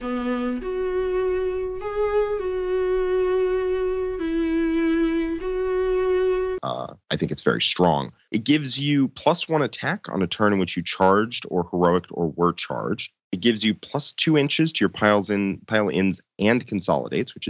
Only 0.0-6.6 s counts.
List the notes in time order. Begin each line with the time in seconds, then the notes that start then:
0.01 B3
0.61 F#4
1.81 G#4
2.39 F#4
4.19 E4
5.41 F#4